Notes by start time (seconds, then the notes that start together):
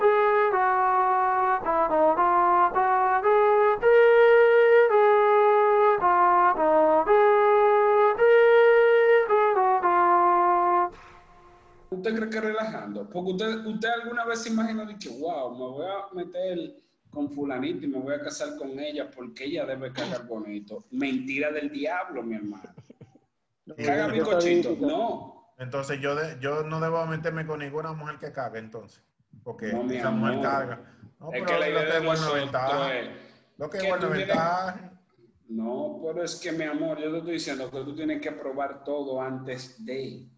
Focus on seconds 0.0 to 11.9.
0.00 G#4
0.52 F#4
1.64 E4
1.90 D#4
2.16 F4
2.74 F#4
3.23 G#4
3.82 A#4
4.89 G#4
6.00 F4
6.56 D#4
7.06 G#4
8.17 A#4
9.29 G#4
9.55 F#4
9.82 F4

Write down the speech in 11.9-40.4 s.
¿Usted cree que relajando? Porque usted, usted alguna vez se imaginó de que, wow, me voy a meter con fulanito y me voy a casar con ella porque ella debe cagar bonito. Mentira del diablo, mi hermano. Caga mi cochito. No. Entonces yo, de- yo no debo meterme con ninguna mujer que cague entonces. Porque No, esa mujer caga. No, es pero que la lo idea que de es buena ventaja. es Lo que es buena ventaja. No, pero es que, mi amor, yo te estoy diciendo que tú tienes que probar todo antes de.